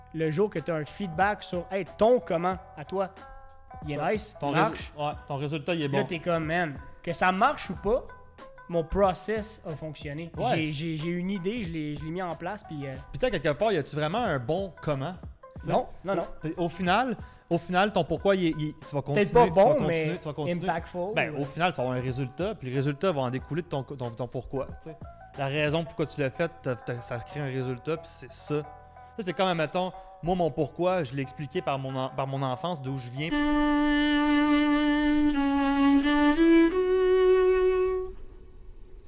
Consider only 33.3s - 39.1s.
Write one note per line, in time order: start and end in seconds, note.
33.30 35.34 D4
35.34 36.02 C#4
36.03 36.36 D4
36.36 36.70 E4
36.71 38.07 F#4